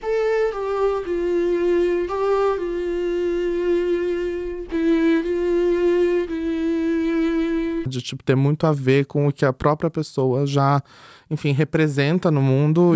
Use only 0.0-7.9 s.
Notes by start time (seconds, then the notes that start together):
0.02 A4
0.51 G4
1.05 F4
2.08 G4
2.57 F4
4.71 E4
5.23 F4
6.28 E4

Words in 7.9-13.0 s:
De, tipo, ter muito a ver com o que a própria pessoa já enfim, representa no mundo uhum.